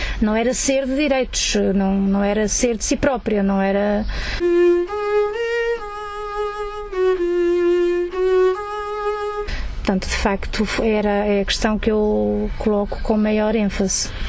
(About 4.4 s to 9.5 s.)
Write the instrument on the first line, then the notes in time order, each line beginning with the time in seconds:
viola
4.40 F4
4.87 G#4
5.33 A#4
5.78 G#4
6.93 F#4
7.16 F4
8.12 F#4
8.54 G#4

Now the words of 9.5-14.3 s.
Portanto, de facto, era, é a questão que eu coloco com maior ênfase.